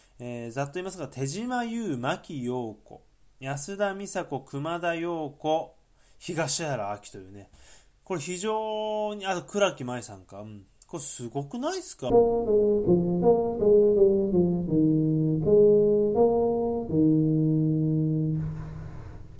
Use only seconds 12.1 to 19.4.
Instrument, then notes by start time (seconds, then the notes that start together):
tuba
12.10 A#3
12.46 G#3
12.86 F3
13.21 A#3
13.59 G#3
13.96 G3
14.32 F3
14.67 D#3
15.45 G#3
16.14 A#3
16.88 D#3